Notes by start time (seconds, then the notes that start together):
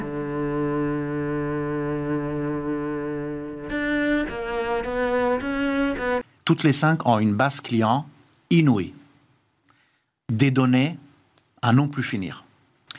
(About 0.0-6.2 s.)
0.00 D3
3.70 D4
4.29 A#3
4.84 B3
5.40 C#4
5.97 B3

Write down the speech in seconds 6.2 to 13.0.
Toutes les cinq ont une base client inouïe. Des données à non plus finir.